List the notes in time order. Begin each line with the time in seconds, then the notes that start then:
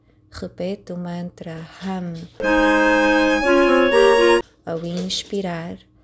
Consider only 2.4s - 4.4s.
2.40 G#3 D#4 C5 G#5
3.41 C#4 F4 C#5
3.66 C4
3.90 A#3 G4 A#5
4.17 F4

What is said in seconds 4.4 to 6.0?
ao inspirar,